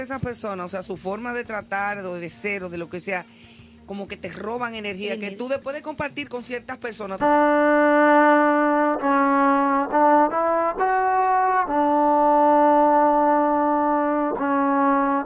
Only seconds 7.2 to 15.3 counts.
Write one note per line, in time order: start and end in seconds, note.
7.20 8.99 D4
8.99 9.89 C#4
9.91 10.30 D4
10.30 10.75 E4
10.79 11.66 F#4
11.66 14.35 D4
14.38 15.25 C#4